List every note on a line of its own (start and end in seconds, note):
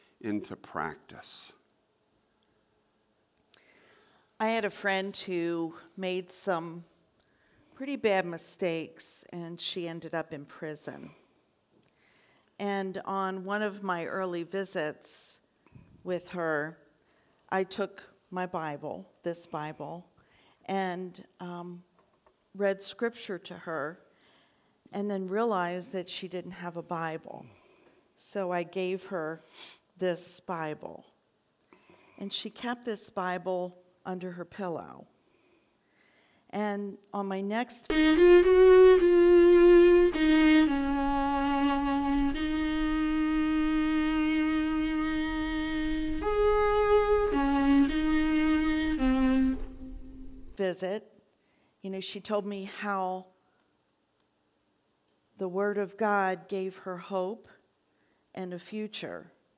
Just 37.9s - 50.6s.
37.90 38.16 D#4
38.16 38.43 F4
38.43 38.98 F#4
38.99 40.10 F4
40.14 40.67 D#4
40.67 42.33 C#4
42.34 46.22 D#4
46.22 47.32 G#4
47.32 47.87 C#4
47.88 48.98 D#4
48.98 49.53 C4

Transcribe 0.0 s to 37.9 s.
into practice. I had a friend who made some pretty bad mistakes, and she ended up in prison. And on one of my early visits with her, I took my Bible, this Bible, and um, read scripture to her, and then realized that she didn't have a Bible. So I gave her this Bible. And she kept this Bible under her pillow. And on my next